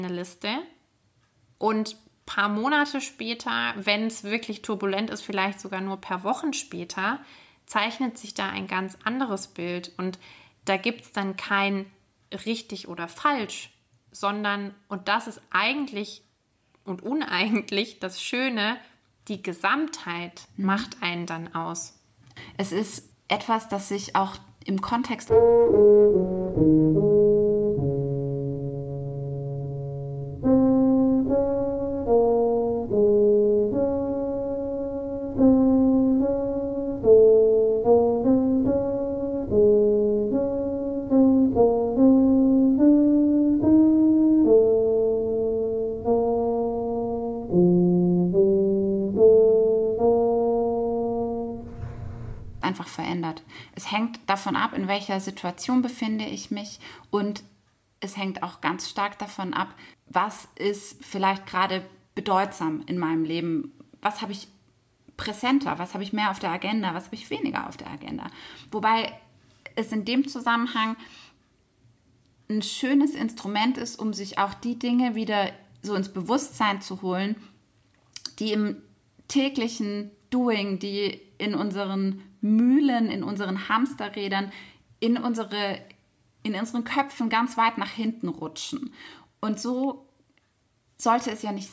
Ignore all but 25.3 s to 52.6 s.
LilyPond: \new Staff \with { instrumentName = "tuba" } { \time 4/4 \tempo 4 = 73 ais8 gis8 fis8 dis8 gis4 cis4~ | cis2~ cis16 c'4 cis'8.~ | cis'16 ais4 gis4 cis'4.~ cis'16~ | cis'16 c'4 cis'4 a4 ais8 c'16~ |
c'16 cis'4 gis4 cis'4 c'8 ais16~ | ais16 c'4 d'4 dis'4 a8.~ | a4~ a16 ais4.~ ais16 f4 | g4 a4 ais2 | }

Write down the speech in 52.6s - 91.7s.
einfach verändert. Es hängt davon ab, in welcher Situation befinde ich mich und es hängt auch ganz stark davon ab, was ist vielleicht gerade bedeutsam in meinem Leben, was habe ich präsenter, was habe ich mehr auf der Agenda, was habe ich weniger auf der Agenda. Wobei es in dem Zusammenhang ein schönes Instrument ist, um sich auch die Dinge wieder so ins Bewusstsein zu holen, die im täglichen Doing, die in unseren Mühlen, in unseren Hamsterrädern, in unsere in unseren Köpfen ganz weit nach hinten rutschen. Und so sollte es ja nicht